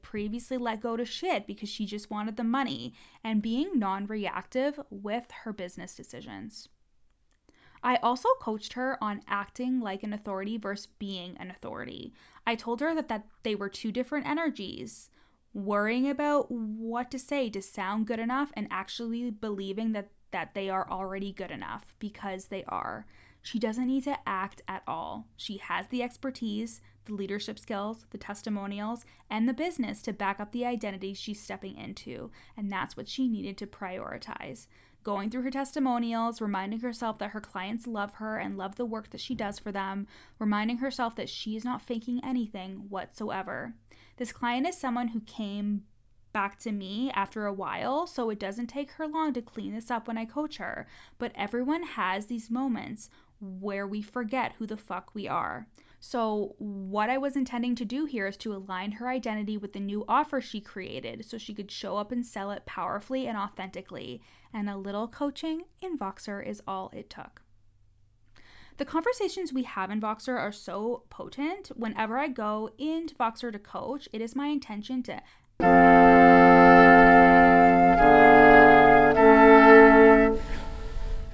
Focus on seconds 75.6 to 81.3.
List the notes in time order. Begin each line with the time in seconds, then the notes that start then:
75.60 F3 C4 A4 F5
77.97 D3 B3 G#4
79.12 A3 C#4 A4 E5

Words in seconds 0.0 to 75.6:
previously let go to shit because she just wanted the money, and being non reactive with her business decisions. I also coached her on acting like an authority versus being an authority. I told her that, that they were two different energies. worrying about what to say to sound good enough and actually believing that that they are already good enough because they are. She doesn't need to act at all. She has the expertise, the leadership skills, the testimonials, and the business to back up the identity she's stepping into, and that's what she needed to prioritize. Going through her testimonials, reminding herself that her clients love her and love the work that she does for them, reminding herself that she is not faking anything whatsoever. This client is someone who came back to me after a while, so it doesn't take her long to clean this up when I coach her. But everyone has these moments where we forget who the fuck we are. So, what I was intending to do here is to align her identity with the new offer she created so she could show up and sell it powerfully and authentically. And a little coaching in Voxer is all it took. The conversations we have in Voxer are so potent. Whenever I go into Voxer to coach, it is my intention to